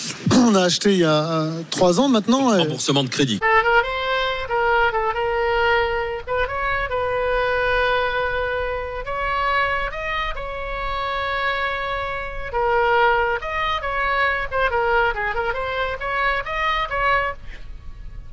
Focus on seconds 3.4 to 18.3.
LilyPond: \new Staff \with { instrumentName = "oboe" } { \time 4/4 \tempo 4 = 138 a'8 ais'8 c''4. ais'4 a'8 | ais'2~ ais'8 b'8 cis''4 | b'1~ | b'4 cis''2 dis''4 |
cis''1~ | cis''4 ais'2 dis''4 | cis''4. c''8 ais'4 gis'8 ais'8 | c''4 cis''4 dis''4 cis''4 | }